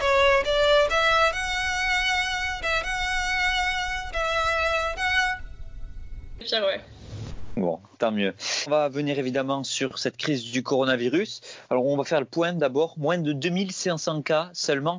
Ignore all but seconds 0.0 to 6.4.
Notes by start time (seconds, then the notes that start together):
0.00 C#5
0.45 D5
0.90 E5
1.32 F#5
2.62 E5
2.83 F#5
4.12 E5
4.96 F#5